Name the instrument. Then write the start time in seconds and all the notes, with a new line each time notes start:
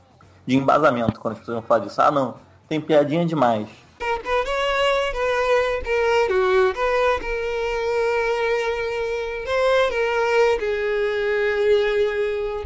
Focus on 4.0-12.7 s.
violin
4.00 A#4
4.24 B4
4.45 C#5
5.13 B4
5.84 A#4
6.29 F#4
6.74 B4
7.21 A#4
9.45 C5
9.90 A#4
10.59 G#4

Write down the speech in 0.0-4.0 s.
de embasamento quando as pessoas vão falar disso. Ah não, tem piadinha demais.